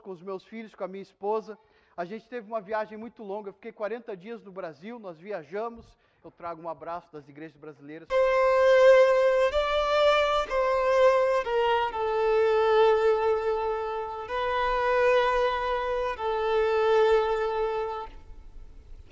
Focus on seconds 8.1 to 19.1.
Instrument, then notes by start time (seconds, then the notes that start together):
violin
8.10 C5
9.51 D5
10.49 C5
11.43 A#4
11.91 A4
14.28 B4
16.16 A4